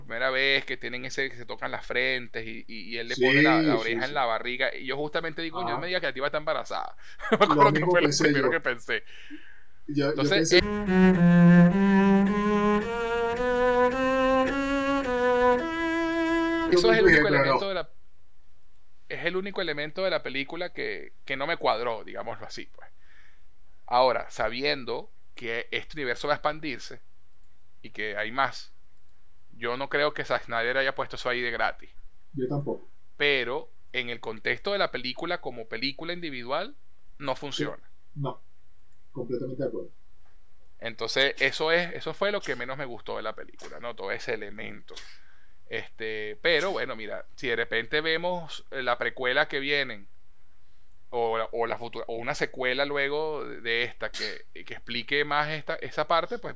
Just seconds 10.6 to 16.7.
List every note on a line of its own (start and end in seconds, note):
10.61 10.87 G#3
10.87 11.14 F#3
11.16 11.71 F3
11.71 12.27 G3
12.28 12.81 G#3
12.81 13.37 A#3
13.37 13.92 B3
13.92 14.47 C4
14.49 15.04 C#4
15.04 15.58 B3
15.58 16.70 E4